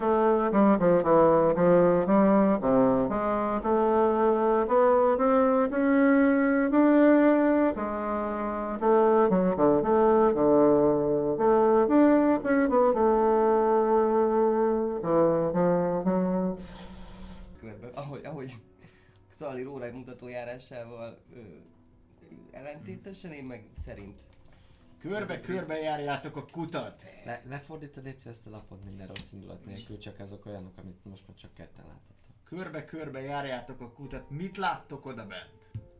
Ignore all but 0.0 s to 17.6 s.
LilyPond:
\new Staff \with { instrumentName = "bassoon" } { \time 4/4 \tempo 4 = 116 a4 g8 f8 e4 f4 | g4 c4 gis4 a4~ | a4 b4 c'4 cis'4~ | cis'4 d'2 gis4~ |
gis4 a4 fis8 d8 a4 | d2 a4 d'4 | cis'8 b8 a2.~ | a4 e4 f4 fis4 | }